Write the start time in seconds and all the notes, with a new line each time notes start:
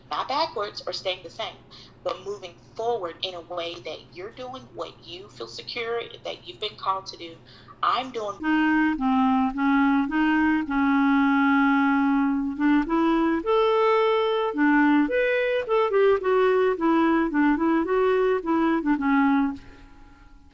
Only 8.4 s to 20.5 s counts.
8.40 D#4
8.96 C4
9.53 C#4
10.07 D#4
10.67 C#4
12.56 D4
12.86 E4
13.43 A4
14.54 D4
15.08 B4
15.67 A4
15.91 G4
16.20 F#4
16.77 E4
17.30 D4
17.56 E4
17.84 F#4
18.43 E4
18.82 D4
18.97 C#4